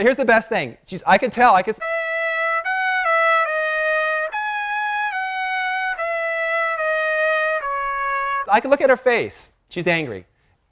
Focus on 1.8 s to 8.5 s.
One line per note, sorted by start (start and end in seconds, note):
1.80 2.63 E5
2.64 3.04 F#5
3.04 3.45 E5
3.45 4.28 D#5
4.32 5.12 G#5
5.12 5.95 F#5
5.97 6.77 E5
6.77 7.60 D#5
7.61 8.44 C#5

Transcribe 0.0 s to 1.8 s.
Here's the best thing. She's, I can tell, I can,